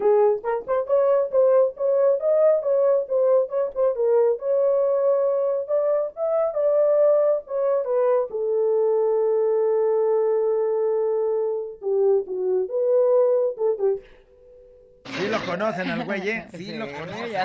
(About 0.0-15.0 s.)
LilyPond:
\new Staff \with { instrumentName = "horn" } { \time 4/4 \tempo 4 = 137 gis'4 ais'8 c''8 cis''4 c''4 | cis''4 dis''4 cis''4 c''4 | cis''8 c''8 ais'4 cis''2~ | cis''4 d''4 e''4 d''4~ |
d''4 cis''4 b'4 a'4~ | a'1~ | a'2. g'4 | fis'4 b'2 a'8 g'8 | }